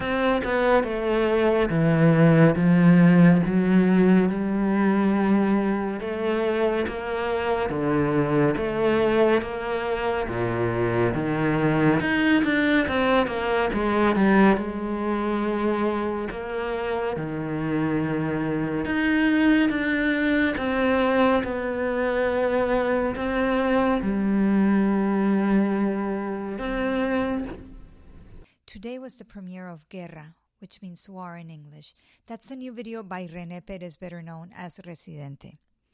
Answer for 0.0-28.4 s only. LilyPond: \new Staff \with { instrumentName = "cello" } { \time 4/4 \tempo 4 = 70 c'8 b8 a4 e4 f4 | fis4 g2 a4 | ais4 d4 a4 ais4 | ais,4 dis4 dis'8 d'8 c'8 ais8 |
gis8 g8 gis2 ais4 | dis2 dis'4 d'4 | c'4 b2 c'4 | g2. c'4 | }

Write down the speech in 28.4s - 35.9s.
Today was the premiere of Guerra, which means war in English. That's a new video by Rene Perez, better known as Residente.